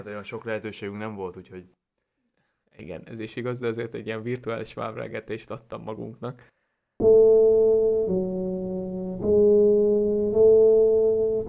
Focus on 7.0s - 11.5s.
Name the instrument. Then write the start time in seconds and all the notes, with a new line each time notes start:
tuba
7.00 A3
8.07 F#3
9.22 G#3
10.32 A3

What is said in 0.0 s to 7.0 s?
Hát olyan sok lehetőségünk nem volt, úgyhogy Igen, ez is igaz, de azért egy ilyen virtuális vábregetést adtam magunknak.